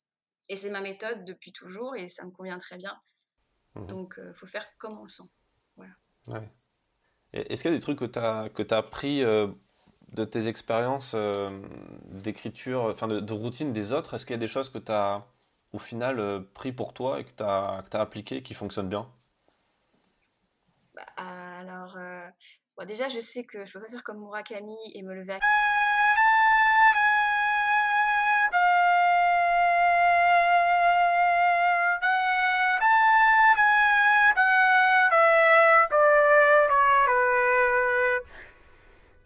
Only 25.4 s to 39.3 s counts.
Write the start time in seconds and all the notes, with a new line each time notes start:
25.40 G#5
26.16 A5
26.94 G#5
28.51 F5
32.01 F#5
32.80 A5
33.56 G#5
34.35 F#5
35.10 E5
35.91 D5
36.69 C#5
37.07 B4